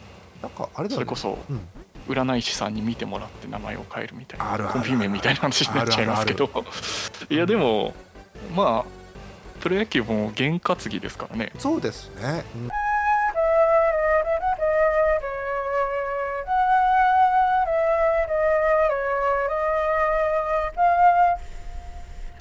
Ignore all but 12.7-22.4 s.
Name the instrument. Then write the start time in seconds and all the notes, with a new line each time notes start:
flute
12.70 G#5
13.34 E5
13.91 D#5
14.23 E5
14.39 F#5
14.58 D#5
15.21 C#5
16.44 F#5
17.65 E5
18.27 D#5
18.89 C#5
19.48 D#5
20.76 F5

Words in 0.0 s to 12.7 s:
なんかあれだよね。それこそうん。占い師さんに見てもらって名前を変えるみたいなコンビ名みたいな話になっちゃいますけど。いやでもまあプロ野球も験担ぎですからね、そうですね、うん。